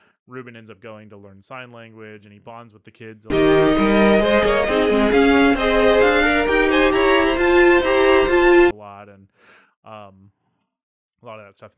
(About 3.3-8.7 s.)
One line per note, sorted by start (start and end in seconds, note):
3.30 3.75 D#3
3.30 4.19 D#4
3.30 3.76 G4
3.30 5.11 D#5
3.78 4.20 G3
3.78 4.22 A#4
4.19 4.42 G#3
4.19 4.64 G#4
4.19 4.44 C5
4.44 4.67 A#3
4.44 4.66 C#5
4.67 4.89 C4
4.67 4.89 D#4
4.67 5.55 G#4
4.89 5.12 G#3
4.89 5.11 C4
5.11 5.53 C#4
5.11 5.58 C#4
5.11 5.56 F5
5.53 5.99 C4
5.53 6.24 G#4
5.53 6.23 C5
5.53 6.00 D#5
6.00 6.47 D4
6.00 6.46 F5
6.24 6.46 A#4
6.24 6.70 A#4
6.46 6.92 D#4
6.46 7.36 G4
6.46 6.69 G5
6.70 6.92 C5
6.70 6.92 G#5
6.92 7.37 E4
6.92 7.26 C#5
6.92 7.37 A#5
7.26 8.71 C5
7.37 7.81 F4
7.37 7.83 F4
7.37 7.83 A5
7.81 8.26 E4
7.81 8.29 G4
7.81 8.29 A#5
8.27 8.71 F4
8.27 8.71 A5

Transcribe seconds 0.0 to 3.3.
Ruben ends up going to learn sign language and he bonds with the kids a